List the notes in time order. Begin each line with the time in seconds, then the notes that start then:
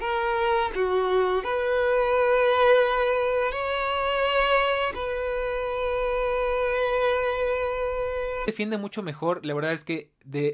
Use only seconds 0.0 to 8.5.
0.00 A#4
0.74 F#4
1.43 B4
3.52 C#5
4.94 B4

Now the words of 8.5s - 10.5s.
defiende mucho mejor. La verdad es que de,